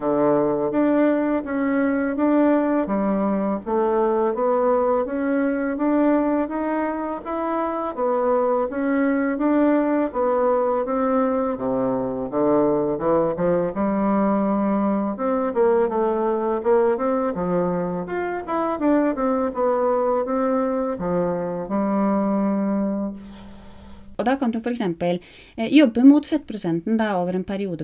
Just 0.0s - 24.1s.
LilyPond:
\new Staff \with { instrumentName = "bassoon" } { \time 4/4 \tempo 4 = 83 d4 d'4 cis'4 d'4 | g4 a4 b4 cis'4 | d'4 dis'4 e'4 b4 | cis'4 d'4 b4 c'4 |
c4 d4 e8 f8 g4~ | g4 c'8 ais8 a4 ais8 c'8 | f4 f'8 e'8 d'8 c'8 b4 | c'4 f4 g2 | }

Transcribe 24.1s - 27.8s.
Og da kan du f.eks. Eh, jobbe mot fettprosenten da over en periode